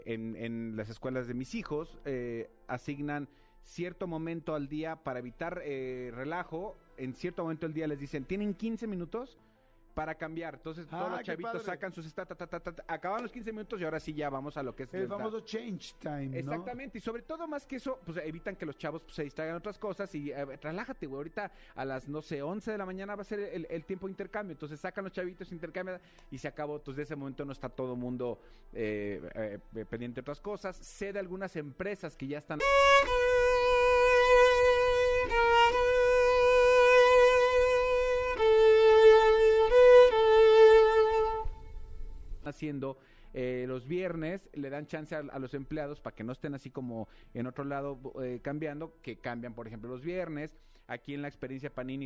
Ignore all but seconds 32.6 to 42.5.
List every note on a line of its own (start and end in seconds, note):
32.60 33.04 C#5
33.06 35.27 B4
35.29 35.72 A#4
35.72 38.36 B4
38.37 39.69 A4
39.69 40.10 B4
40.10 41.43 A4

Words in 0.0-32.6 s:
en, en las escuelas de mis hijos eh, asignan cierto momento al día para evitar eh, relajo. En cierto momento del día les dicen tienen 15 minutos para cambiar. Entonces todos Ah, los qué chavitos sacan sus ta, ta, ta, ta, ta. acaban los 15 minutos y ahora sí ya vamos a lo que es El famoso change time. Exactamente, y sobre todo más que eso, pues evitan que los chavos pues, se distraigan otras cosas y eh, relájate, güey, ahorita a las, no sé, 11 de la mañana va a ser el, el tiempo de intercambio, entonces sacan los chavitos, intercambian y se acabó, entonces de ese momento no está todo mundo eh, eh, pendiente de otras cosas. Sé de algunas empresas que ya están